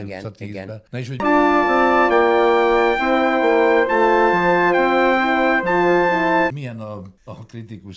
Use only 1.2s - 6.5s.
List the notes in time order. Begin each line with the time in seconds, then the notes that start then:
1.20 D4 F4 D5 A5
1.67 C4
2.09 A#3 G5
2.97 C4 E4 C5
3.41 A#3
3.85 A3 F4 A5
4.32 F3
4.73 C4 G5
5.19 E4
5.62 F3 F4 A5
6.08 E4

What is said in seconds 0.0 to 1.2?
igen, utca 10-be. igen. Na és hogy